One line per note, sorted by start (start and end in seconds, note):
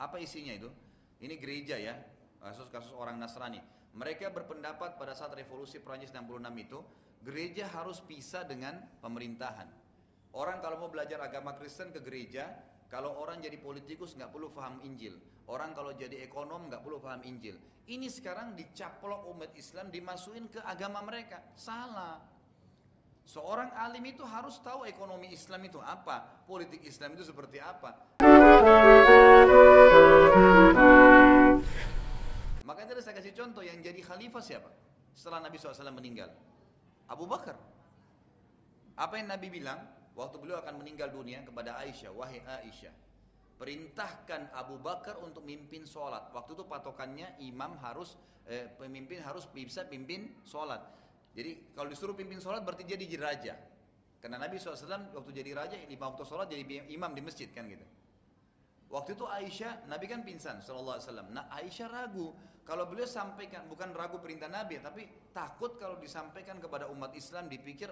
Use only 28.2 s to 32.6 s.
28.20 28.59 D4
28.20 28.41 F#4
28.20 28.39 A4
28.20 28.62 F#5
28.39 28.62 G#4
28.39 28.60 B4
28.59 29.02 A3
28.59 28.83 A4
28.59 29.04 E5
28.66 29.47 C#5
28.83 29.04 G4
29.04 29.48 A#3
29.04 29.89 F#4
29.04 29.46 F#5
29.47 29.90 B3
29.47 30.30 B4
29.47 29.88 D5
29.88 30.33 E3
29.88 30.32 G4
29.88 30.73 C#5
30.30 30.71 F#3
30.30 30.53 F#4
30.30 30.73 A#4
30.53 30.74 E4
30.71 31.56 B2
30.71 31.61 D4
30.71 31.60 F#4
30.71 31.58 B4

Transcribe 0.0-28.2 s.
Apa isinya itu? Ini gereja ya, kasus-kasus orang Nasrani. Mereka berpendapat pada saat revolusi Prancis 66 itu gereja harus pisah dengan pemerintahan. Orang kalau mau belajar agama Kristen ke gereja, kalau orang jadi politikus nggak perlu paham Injil. Orang kalau jadi ekonom nggak perlu paham Injil. Ini sekarang dicaplok umat Islam dimasukin ke agama mereka. Salah. Seorang alim itu harus tahu ekonomi Islam itu apa, politik Islam itu seperti apa.